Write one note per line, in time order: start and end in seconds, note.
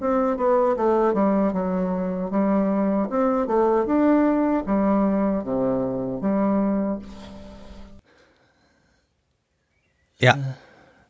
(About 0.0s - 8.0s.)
0.00 0.36 C4
0.36 0.75 B3
0.76 1.13 A3
1.13 1.52 G3
1.52 2.30 F#3
2.30 3.08 G3
3.09 3.46 C4
3.46 3.85 A3
3.85 4.63 D4
4.66 5.43 G3
5.43 6.21 C3
6.21 6.98 G3